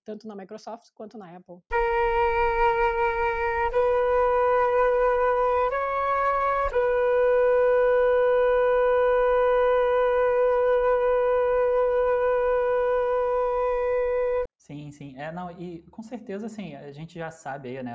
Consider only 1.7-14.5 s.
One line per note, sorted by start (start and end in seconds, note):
1.71 3.71 A#4
3.71 5.70 B4
5.70 6.70 C#5
6.71 14.45 B4